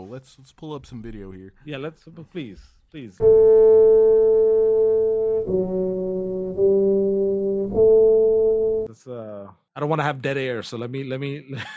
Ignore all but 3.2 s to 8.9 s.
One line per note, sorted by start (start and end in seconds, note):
3.20 5.45 A3
5.47 6.55 F#3
6.55 7.68 G3
7.73 8.87 A3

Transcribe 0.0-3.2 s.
Let's let's pull up some video here. Yeah, let's please, please.